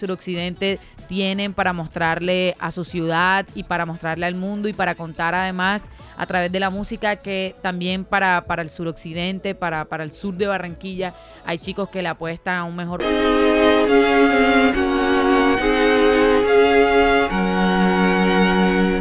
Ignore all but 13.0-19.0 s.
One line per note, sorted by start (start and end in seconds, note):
13.00 13.86 C4
13.00 13.87 D#4
13.00 14.73 G#4
13.00 13.86 D#5
13.86 14.72 C#4
13.86 14.29 C#4
13.86 14.73 F5
14.29 14.72 C4
14.73 15.59 A#3
14.73 15.56 C#4
14.73 15.60 F#4
14.73 16.45 F#5
15.56 16.43 C4
15.56 16.42 D#4
15.56 17.30 G#4
16.43 17.28 C#4
16.43 19.01 C#4
16.43 17.29 F5
17.29 19.01 F#3
17.29 19.01 A#4
17.29 19.01 F#5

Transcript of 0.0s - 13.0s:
suroccidente tienen para mostrarle a su ciudad y para mostrarle al mundo y para contar además a través de la música que también para, para el suroccidente, para, para el sur de Barranquilla, hay chicos que le apuestan a un mejor